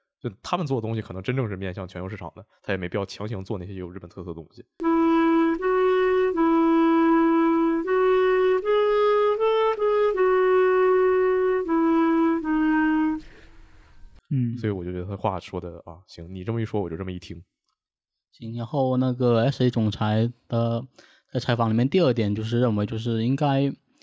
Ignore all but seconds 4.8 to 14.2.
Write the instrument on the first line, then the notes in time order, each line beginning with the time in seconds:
clarinet
4.80 E4
5.58 F#4
6.33 E4
7.83 F#4
8.61 G#4
9.37 A4
9.76 G#4
10.13 F#4
11.64 E4
12.41 D#4